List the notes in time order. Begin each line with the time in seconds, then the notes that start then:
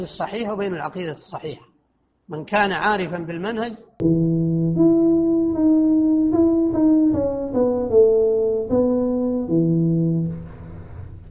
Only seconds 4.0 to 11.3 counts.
4.00 E3
4.75 E4
5.53 D#4
6.32 E4
6.73 D#4
7.13 C#4
7.53 B3
7.89 A3
8.69 B3
9.48 E3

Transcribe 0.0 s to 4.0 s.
الصحيح وبين العقيدة الصحيحة. من كان عارفا بالمنهج